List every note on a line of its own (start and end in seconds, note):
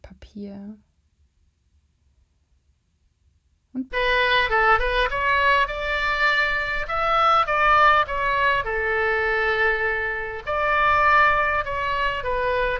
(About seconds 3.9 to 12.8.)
3.92 4.49 B4
4.49 4.79 A4
4.79 5.09 B4
5.10 5.67 C#5
5.67 6.86 D5
6.87 7.46 E5
7.46 8.05 D5
8.07 8.64 C#5
8.64 10.42 A4
10.46 11.64 D5
11.64 12.23 C#5
12.23 12.79 B4